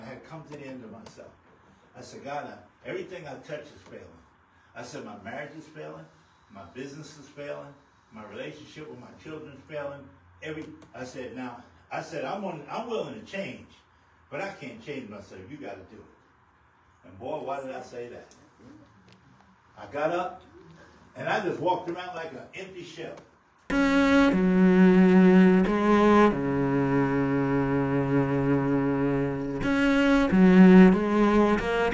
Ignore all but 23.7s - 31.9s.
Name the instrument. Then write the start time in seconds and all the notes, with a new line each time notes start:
cello
23.70 C#4
24.32 F#3
25.66 G#3
26.31 C#3
29.63 C#4
30.31 F#3
30.93 G#3
31.59 A#3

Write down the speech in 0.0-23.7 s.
I had come to the end of myself. I said, God, I, everything I touch is failing. I said, my marriage is failing, my business is failing, my relationship with my children is failing. Every, I said, now, I said, I'm, on, I'm willing to change, but I can't change myself. You got to do it. And boy, why did I say that? I got up and I just walked around like an empty shell.